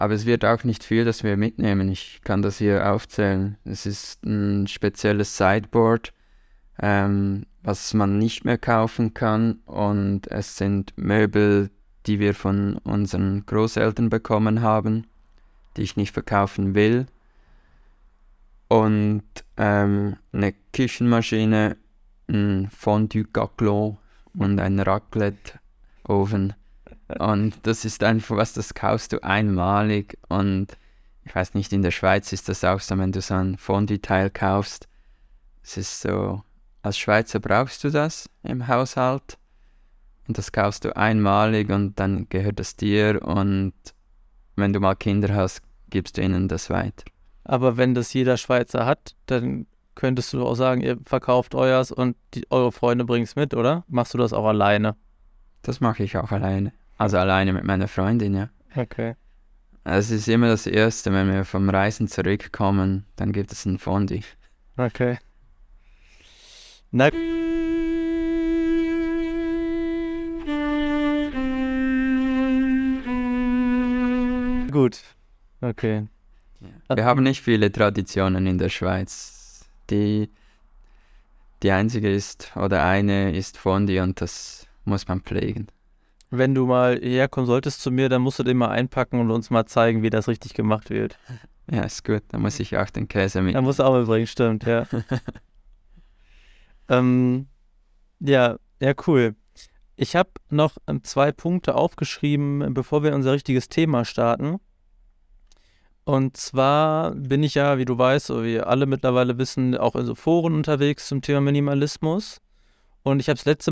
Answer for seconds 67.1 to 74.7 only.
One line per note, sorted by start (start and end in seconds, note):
67.12 70.46 E4
70.46 71.30 D4
71.33 73.02 C4
73.05 74.69 B3